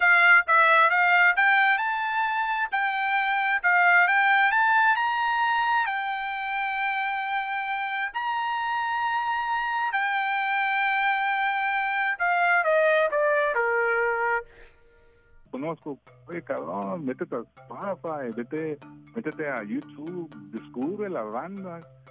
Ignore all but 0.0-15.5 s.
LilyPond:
\new Staff \with { instrumentName = "trumpet" } { \time 4/4 \tempo 4 = 133 f''4 e''4 f''4 g''4 | a''2 g''2 | f''4 g''4 a''4 ais''4~ | ais''4 g''2.~ |
g''2 ais''2~ | ais''2 g''2~ | g''2. f''4 | dis''4 d''4 ais'2 | }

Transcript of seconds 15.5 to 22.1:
conozco. Oye, cabrón, métete a Spotify, vete, métete a YouTube, descubre la banda